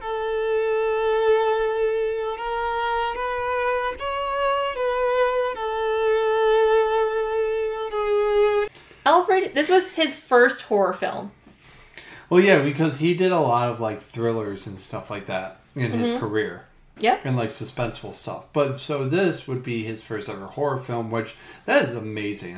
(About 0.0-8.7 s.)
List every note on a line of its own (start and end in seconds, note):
0.00 2.37 A4
2.37 3.15 A#4
3.15 3.94 B4
3.99 4.75 C#5
4.75 5.54 B4
5.54 7.90 A4
7.90 8.68 G#4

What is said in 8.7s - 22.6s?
Alfred, this was his first horror film. well, yeah, because he did a lot of like thrillers and stuff like that in his mm-hmm. career. Yep. and like suspenseful stuff. But so this would be his first ever horror film, which that is amazing.